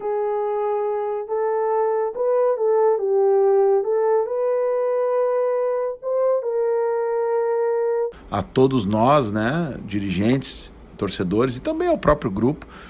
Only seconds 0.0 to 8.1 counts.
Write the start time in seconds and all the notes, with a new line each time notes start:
0.00 G#4
1.27 A4
2.15 B4
2.57 A4
2.98 G4
3.84 A4
4.26 B4
6.02 C5
6.42 A#4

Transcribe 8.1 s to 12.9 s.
a todos nós, né, dirigentes, torcedores e também ao próprio grupo,